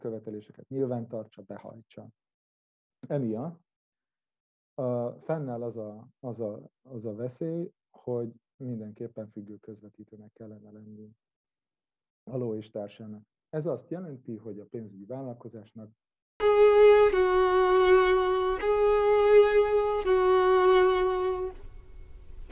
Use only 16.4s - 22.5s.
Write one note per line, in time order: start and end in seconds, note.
16.40 17.12 G#4
17.12 18.59 F#4
18.61 20.04 G#4
20.04 21.50 F#4